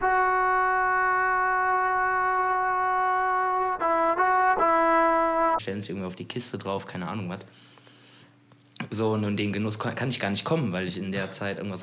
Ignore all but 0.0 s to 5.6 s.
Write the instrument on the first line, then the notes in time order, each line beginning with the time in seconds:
trombone
0.01 F#4
3.79 E4
4.17 F#4
4.59 E4